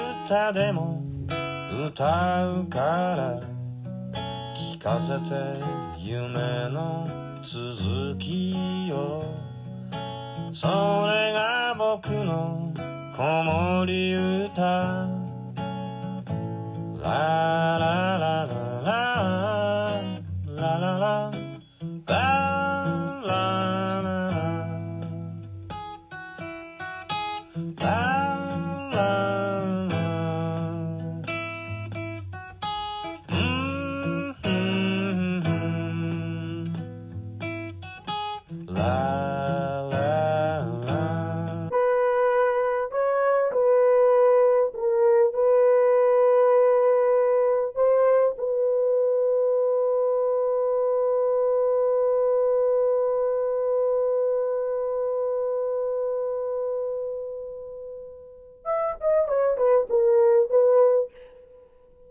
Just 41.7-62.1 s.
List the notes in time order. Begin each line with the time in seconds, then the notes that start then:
41.70 B4
42.91 C#5
43.52 B4
44.74 A#4
45.33 B4
47.75 C5
48.38 B4
58.64 E5
59.00 D#5
59.28 C#5
59.57 B4
59.89 A#4
60.50 B4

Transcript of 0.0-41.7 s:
歌でも歌うから聞かせて夢の続きを。それが僕の子守歌。ラ